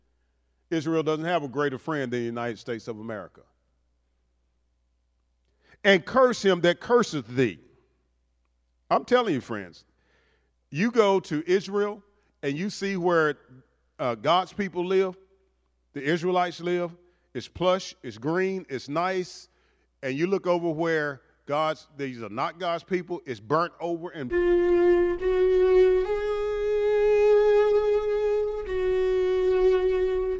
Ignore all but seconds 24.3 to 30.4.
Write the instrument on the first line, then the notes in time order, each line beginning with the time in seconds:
viola
24.30 F4
25.20 F#4
26.04 G#4
28.66 F#4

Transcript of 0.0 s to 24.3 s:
Israel doesn't have a greater friend than the United States of America. And curse him that curseth thee. I'm telling you, friends, you go to Israel and you see where uh, God's people live, the Israelites live. It's plush, it's green, it's nice. And you look over where God's, these are not God's people, it's burnt over and